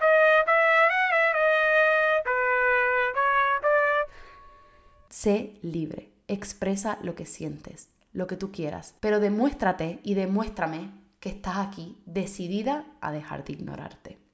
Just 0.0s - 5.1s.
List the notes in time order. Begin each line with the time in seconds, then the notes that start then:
0.00 D#5
0.46 E5
0.89 F#5
1.11 E5
1.33 D#5
2.26 B4
3.14 C#5
3.63 D5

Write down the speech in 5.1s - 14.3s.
Sé libre. Expresa lo que sientes, lo que tú quieras. Pero demuéstrate y demuéstrame que estás aquí decidida a dejar de ignorarte.